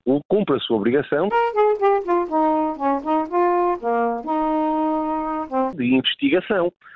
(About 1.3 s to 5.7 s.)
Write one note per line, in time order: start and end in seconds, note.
1.30 1.52 A#4
1.52 1.77 G#4
1.79 2.03 G4
2.04 2.28 F4
2.29 2.76 D#4
2.76 3.01 C#4
3.03 3.27 D#4
3.28 3.77 F4
3.79 4.24 A#3
4.24 5.47 D#4
5.47 5.72 C4